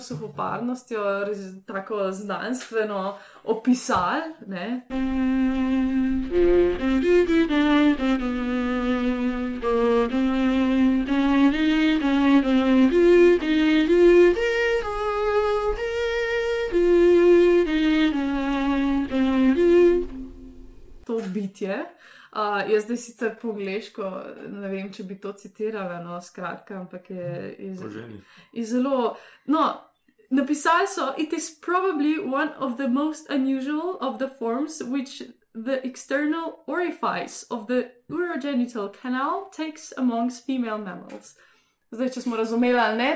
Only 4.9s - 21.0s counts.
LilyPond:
\new Staff \with { instrumentName = "viola" } { \time 4/4 \tempo 4 = 127 c'2. f4 | c'8 f'8 e'8 d'4 c'8 b4~ | b2 ais4 c'4~ | c'4 cis'4 dis'4 cis'4 |
c'4 f'4 dis'4 f'4 | ais'4 gis'2 ais'4~ | ais'4 f'2 dis'4 | cis'2 c'4 f'4 | }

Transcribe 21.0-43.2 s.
to bitje. Uh, jaz zdaj sicer po angliško ne vem, če bi to citirala, no, skratka, ampak je, je, Poženi. je zelo. No, napisali so: It is probably one of the most unusual of the forms which the external orifice of the urogenital canal takes amongst female mammals. Zdaj, če smo razumeli ali ne,